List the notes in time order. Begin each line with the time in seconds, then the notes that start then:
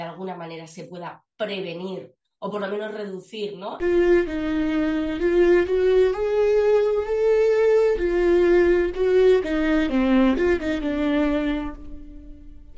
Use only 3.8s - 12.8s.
3.80 F4
4.26 D#4
5.20 F4
5.66 F#4
6.13 G#4
7.06 A4
7.98 F4
8.94 F#4
9.43 D#4
9.89 C4
10.36 F4
10.60 D#4
10.81 D4